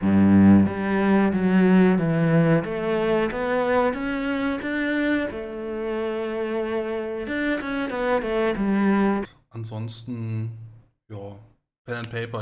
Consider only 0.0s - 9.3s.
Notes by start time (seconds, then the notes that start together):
0.01 G2
0.66 G3
1.32 F#3
1.98 E3
2.64 A3
3.31 B3
3.93 C#4
4.61 D4
5.30 A3
7.27 D4
7.60 C#4
7.89 B3
8.21 A3
8.56 G3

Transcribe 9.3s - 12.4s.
ansonsten, ja, Pen and Paper.